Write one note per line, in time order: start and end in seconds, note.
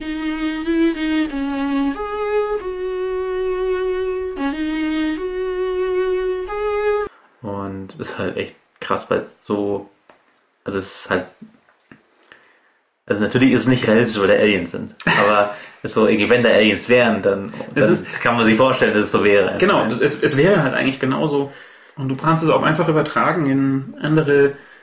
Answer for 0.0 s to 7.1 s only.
0.00 0.65 D#4
0.65 0.94 E4
0.94 1.27 D#4
1.30 1.94 C#4
1.94 2.59 G#4
2.60 4.36 F#4
4.36 4.52 C#4
4.52 5.16 D#4
5.16 6.45 F#4
6.47 7.07 G#4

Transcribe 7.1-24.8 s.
Und ist halt echt krass, weil es so. Also es ist halt. Also natürlich ist es nicht realistisch, weil da Aliens sind. Aber so, wenn da Aliens wären, dann, dann ist- kann man sich vorstellen, dass es so wäre. Genau, es, es wäre halt eigentlich genauso. Und du kannst es auch einfach übertragen in andere